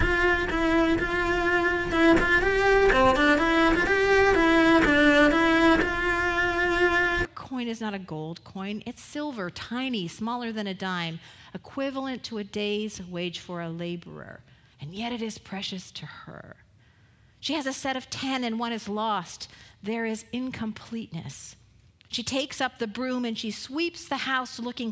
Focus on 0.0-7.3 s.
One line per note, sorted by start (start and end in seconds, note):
0.00 0.48 F4
0.49 0.98 E4
0.98 1.92 F4
1.92 2.16 E4
2.20 2.42 F4
2.42 2.90 G4
2.92 3.16 C4
3.16 3.38 D4
3.38 3.74 E4
3.74 3.86 F4
3.86 4.34 G4
4.34 4.83 E4
4.85 5.31 D4
5.31 5.79 E4
5.81 7.25 F4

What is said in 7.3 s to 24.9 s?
coin is not a gold coin, it's silver, tiny, smaller than a dime, equivalent to a day's wage for a laborer. And yet it is precious to her. She has a set of 10 and one is lost. There is incompleteness. She takes up the broom and she sweeps the house looking